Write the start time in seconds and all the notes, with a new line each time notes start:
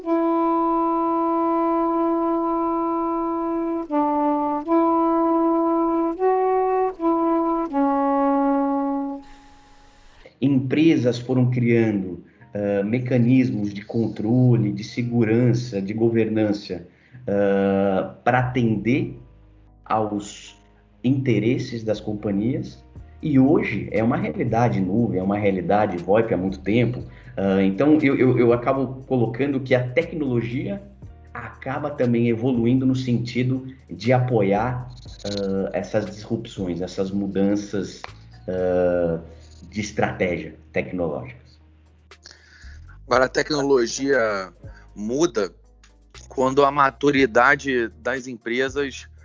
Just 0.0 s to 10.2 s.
0.00 E4
3.86 D4
4.63 E4
6.14 F#4
6.96 E4
7.67 C#4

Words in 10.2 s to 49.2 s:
empresas foram criando uh, mecanismos de controle, de segurança, de governança uh, para atender aos interesses das companhias. E hoje é uma realidade nuvem, é uma realidade VoIP há muito tempo. Uh, então eu, eu, eu acabo colocando que a tecnologia acaba também evoluindo no sentido de apoiar uh, essas disrupções, essas mudanças uh, de estratégia tecnológicas. Agora, a tecnologia muda quando a maturidade das empresas